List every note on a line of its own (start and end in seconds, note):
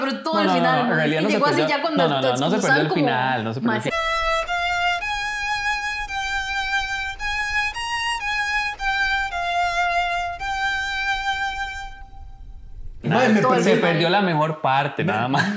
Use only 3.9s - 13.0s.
3.90 4.44 E5
4.47 5.00 F5
5.00 6.07 G#5
6.07 7.15 G5
7.19 7.73 G#5
7.74 8.20 A#5
8.20 8.74 G#5
8.78 9.31 G5
9.31 10.39 F5
10.39 12.01 G5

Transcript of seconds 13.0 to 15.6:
final. Mae, me perdí Se perdió la mejor parte, nada más.